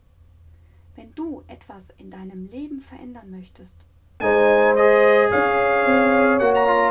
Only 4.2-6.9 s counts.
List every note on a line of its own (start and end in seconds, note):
4.20 5.30 G#3
4.20 4.76 D#4
4.20 5.30 C5
4.20 4.75 G#5
4.75 6.40 G#4
4.75 5.30 D#5
5.30 5.85 C#4
5.30 6.91 C#5
5.30 6.39 F5
5.85 6.40 C4
6.39 6.91 A#3
6.39 6.67 F#4
6.39 6.53 F#5
6.54 6.91 A#5
6.67 6.91 F4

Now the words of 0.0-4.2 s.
Wenn du etwas in deinem Leben verändern möchtest,